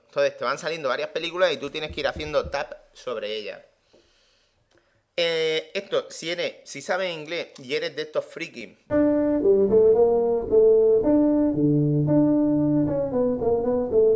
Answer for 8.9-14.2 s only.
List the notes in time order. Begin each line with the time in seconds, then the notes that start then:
8.90 D4
9.43 G3
9.69 A3
9.94 A#3
10.50 A3
11.03 D4
11.54 D3
12.07 D4
12.87 C#4
13.12 B3
13.41 A#3
13.63 B3
13.91 A3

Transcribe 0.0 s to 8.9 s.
Entonces te van saliendo varias películas y tú tienes que ir haciendo tap sobre ellas. Eh, esto, si eres, si sabes inglés y eres de estos frikis,